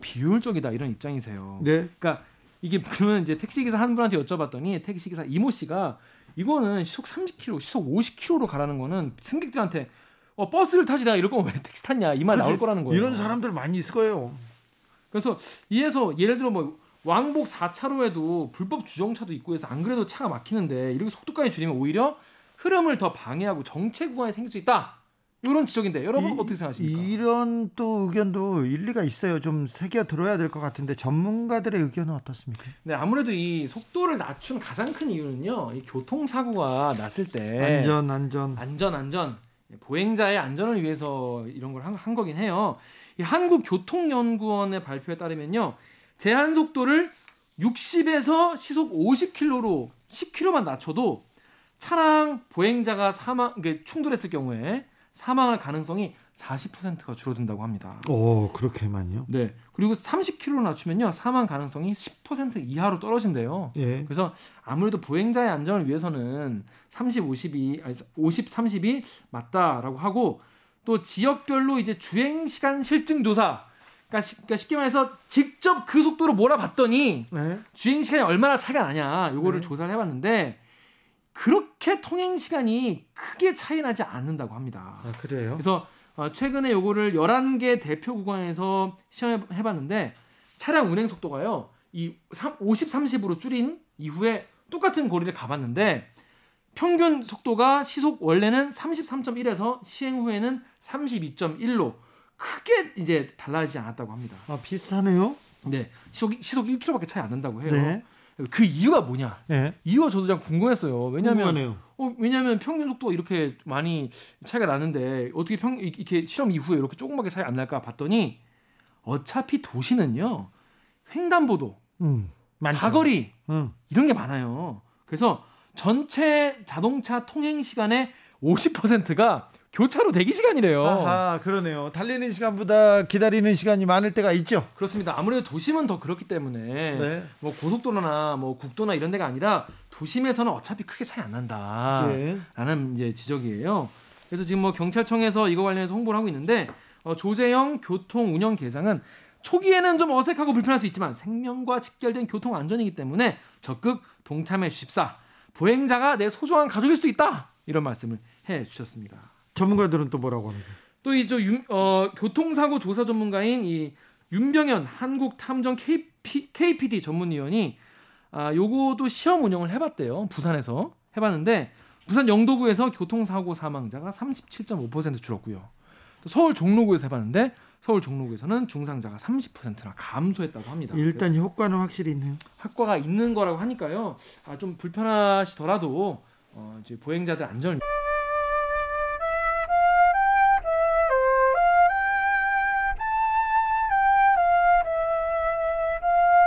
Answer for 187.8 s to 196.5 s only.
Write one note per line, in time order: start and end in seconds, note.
187.80 189.19 D5
189.19 189.66 E5
189.67 190.13 F5
190.13 190.60 G5
190.64 191.09 E5
191.09 191.54 C5
191.54 191.88 F5
191.88 192.93 G5
192.98 193.90 A5
193.90 194.36 G5
194.36 194.83 F5
194.83 196.00 E5
196.01 196.47 F5